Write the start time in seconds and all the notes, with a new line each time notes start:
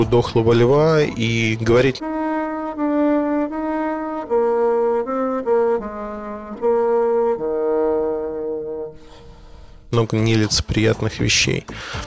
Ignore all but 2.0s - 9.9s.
2.00 D#4
2.76 D4
3.49 D#4
4.28 A#3
5.04 C4
5.44 A#3
5.79 G#3
6.60 A#3
7.37 D#3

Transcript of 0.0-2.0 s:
дохлого льва и говорить